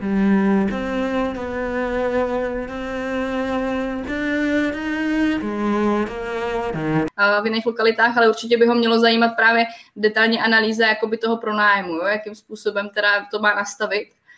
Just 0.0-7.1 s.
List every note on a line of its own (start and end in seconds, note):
0.00 0.67 G3
0.70 1.35 C4
1.35 2.68 B3
2.68 4.03 C4
4.07 4.73 D4
4.73 5.40 D#4
5.41 6.07 G#3
6.07 6.73 A#3
6.73 7.07 D#3